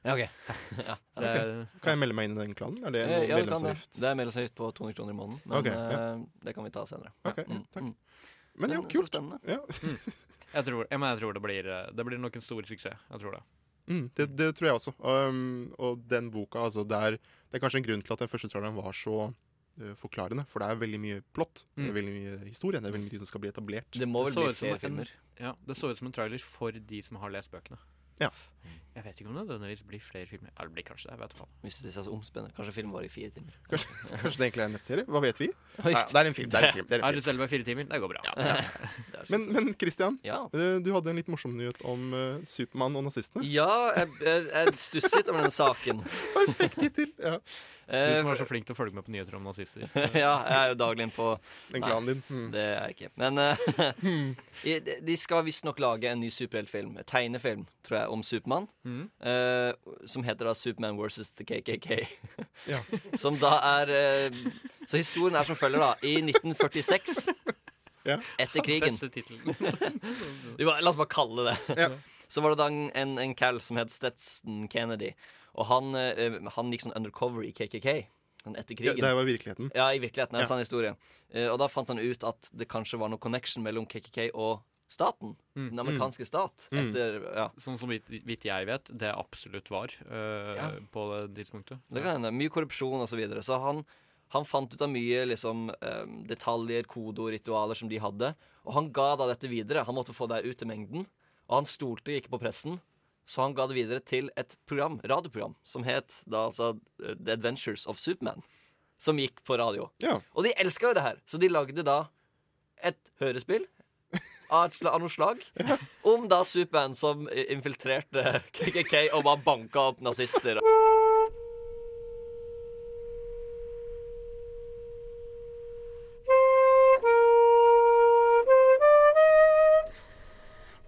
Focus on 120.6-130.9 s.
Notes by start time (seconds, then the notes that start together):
120.60 A4
121.28 A#4
126.27 C5
127.02 A#4
128.45 C5
128.78 D5
129.13 D#5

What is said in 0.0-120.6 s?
Ja, okay. ja. Det, Kan jeg melde meg inn i den klanen? Er det Eh, en ja, du kan det. Det er medlemsavgift på 200 kroner i måneden. Men okay, ja. eh, det kan vi ta senere. Ok, Ja, ja, mm, takk. mm. Men ja, så kult. spennende. Ja. jeg, tror, jeg, men jeg tror det blir, eh, det blir nok en stor suksess. Jeg tror det. Mm, det, det tror jeg også. Um, og den boka, altså, det er, det er kanskje en grunn til at den første traileren var så eh, forklarende. For det er veldig mye plott. Det Mm. er veldig mye historie. Det er veldig mye som skal bli etablert. Det må vel det bli flere filmer. en- Ja, Det så ut som en trailer for de som har lest bøkene. Ja. Jeg vet ikke om det nødvendigvis blir flere filmer. Ja, det blir kanskje det. jeg vet faen. Hvis det er så omspennende. Kanskje filmen var i fire timer. Kanskje, kanskje det egentlig er en nettserie? Hva vet vi? Nei, det er en film. Det er en film. Det er Er du selv med fire timer? Det går bra. Ja, ja. Men, men Christian, ja. eh, du hadde en litt morsom nyhet om uh, Supermann og nazistene. Ja, jeg, jeg, jeg stusset over den saken. Perfekt hittil. Ja. Du Eh, som er så flink til å følge med på nyheter om nazister. ja, jeg er jo daglig inne på Den klanen din. Mm. Det er jeg ikke. Men uh, de- skal visstnok lage en ny superheltfilm, en tegnefilm, tror jeg, om Supermann. Mhm. uh, som heter da Superman versus the KKK. Ja. som da er uh, Så historien er som følger, da. I 1946, Ja. etter krigen Beste tittelen. Bare, La oss bare kalle det det. Ja. Så var det da en, en, cal som het Stetson Kennedy. Og han, uh, han gikk sånn undercover i KKK Etter etter Ja, krigen. det var virkeligheten. Ja, i virkeligheten. Det er en Ja. sann historie. Eh, og da fant han ut at det kanskje var noe connection mellom KKK og staten. Mm. Den amerikanske stat. Mm. Etter, ja. Sånn som vidt, vidt jeg vet, det absolutt var øh, Ja. på det tidspunktet. Det kan hende. Mye korrupsjon og Så, videre. så han, han fant ut av mye liksom, eh, detaljer, kodeord, ritualer som de hadde. Og han ga da dette videre. Han måtte få det ut i mengden. Og han stolte ikke på pressen. Så han ga det videre til et program, radioprogram som het da altså eh, The Adventures of Superman. Som gikk på radio. Ja. Og de elska jo det her, så de lagde da et hørespill av, et av noe slag om da Superman som infiltrerte KKK og bare banka opp nazister.